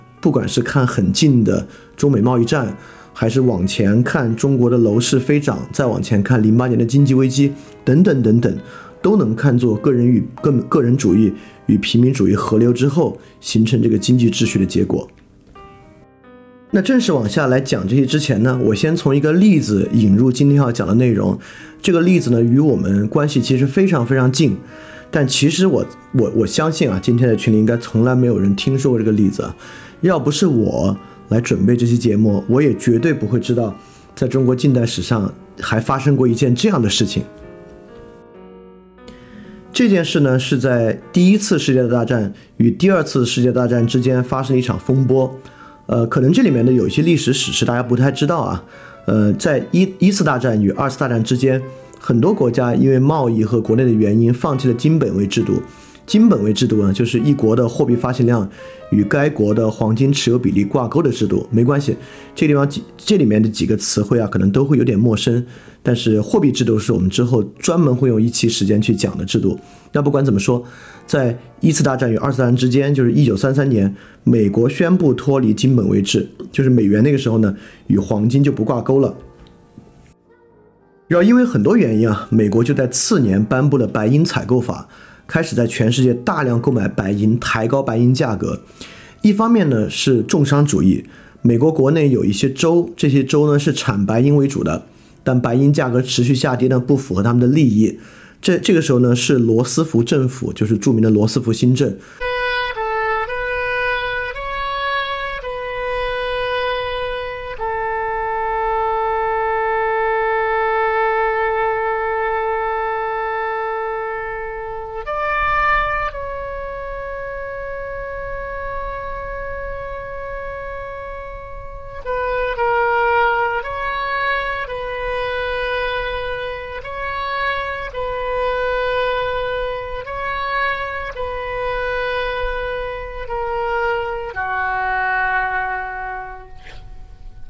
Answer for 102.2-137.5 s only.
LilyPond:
\new Staff \with { instrumentName = "oboe" } { \time 4/4 \tempo 4 = 56 b'8 a'8 b'4 cis''4 b'4~ | b'4 a'2.~ | a'1 | d''4 cis''2.~ |
cis''2~ cis''8 b'8 ais'4 | cis''4 b'2 cis''4 | b'2 cis''4 b'4~ | b'4 ais'4 fis'2 | }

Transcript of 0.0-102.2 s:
不管是看很近的中美贸易战。还是往前看中国的楼市飞涨，再往前看零八年的经济危机等等等等，都能看作个人与个个人主义与平民主义合流之后形成这个经济秩序的结果。那正式往下来讲这些之前呢，我先从一个例子引入今天要讲的内容。这个例子呢，与我们关系其实非常非常近，但其实我我我相信啊，今天的群里应该从来没有人听说过这个例子，要不是我。来准备这期节目，我也绝对不会知道，在中国近代史上还发生过一件这样的事情。这件事呢，是在第一次世界大战与第二次世界大战之间发生了一场风波。呃，可能这里面的有一些历史史实大家不太知道啊。呃，在一一次大战与二次大战之间，很多国家因为贸易和国内的原因，放弃了金本位制度。金本位制度呢，就是一国的货币发行量与该国的黄金持有比例挂钩的制度。没关系，这地方几这里面的几个词汇啊，可能都会有点陌生。但是货币制度是我们之后专门会用一期时间去讲的制度。那不管怎么说，在一次大战与二次大战之间，就是一九三三年，美国宣布脱离金本位制，就是美元那个时候呢，与黄金就不挂钩了。然后因为很多原因啊，美国就在次年颁布了白银采购法。开始在全世界大量购买白银，抬高白银价格。一方面呢是重商主义，美国国内有一些州，这些州呢是产白银为主的，但白银价格持续下跌呢不符合他们的利益。这这个时候呢是罗斯福政府，就是著名的罗斯福新政。